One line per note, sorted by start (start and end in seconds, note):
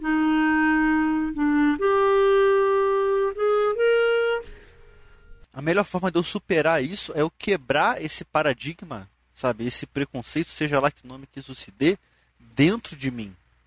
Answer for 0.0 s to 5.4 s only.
0.00 1.32 D#4
1.33 1.77 D4
1.78 3.33 G4
3.35 3.75 G#4
3.75 4.41 A#4